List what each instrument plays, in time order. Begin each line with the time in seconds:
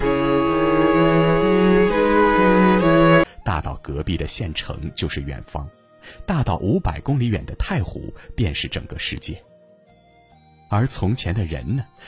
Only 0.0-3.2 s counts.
0.00 cello C#3, viola E4, violin G#4 C#5
0.48 cello D#3
0.94 cello E3
1.41 cello F#3
1.87 cello G#3, viola D#4, violin B4
2.37 cello F#3
2.79 cello E3, viola E4, violin C#5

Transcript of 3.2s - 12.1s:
大到隔壁的县城就是远方，大到五百公里远的太湖便是整个世界。而从前的人呢，